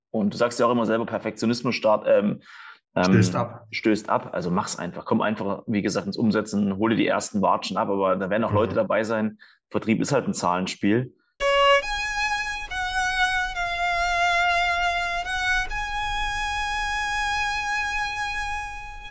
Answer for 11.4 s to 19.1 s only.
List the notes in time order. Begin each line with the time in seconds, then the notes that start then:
11.40 C#5
11.81 G#5
12.70 F#5
13.54 F5
15.24 F#5
15.70 G#5